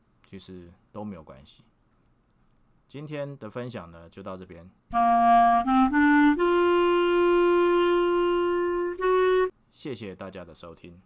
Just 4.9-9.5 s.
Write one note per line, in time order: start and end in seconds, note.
4.92 5.64 A#3
5.64 5.89 C4
5.90 6.36 D4
6.36 8.96 F4
8.98 9.48 F#4